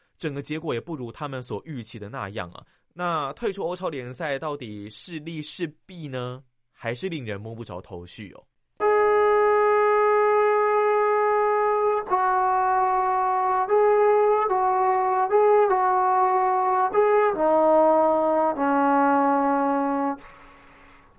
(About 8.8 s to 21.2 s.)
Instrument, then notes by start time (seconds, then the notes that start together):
trombone
8.80 G#4
12.09 F#4
13.68 G#4
14.49 F#4
15.30 G#4
15.69 F#4
16.93 G#4
17.34 D#4
18.56 C#4